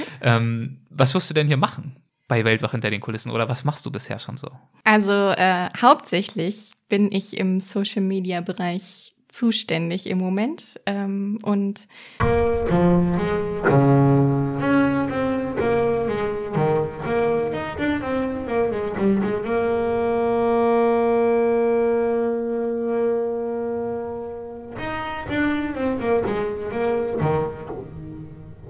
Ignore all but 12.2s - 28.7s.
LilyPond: \new Staff \with { instrumentName = "double bass" } { \time 4/4 \tempo 4 = 124 ais4 f4 gis4 cis4~ | cis4 cis'4 c'4 ais4 | gis4 dis4 ais4 dis'8 d'8 | c'4 ais8 gis8 g8 gis8 ais4~ |
ais1~ | ais1~ | ais2 dis'4 d'4 | c'8 ais8 gis4 ais4 dis4 | }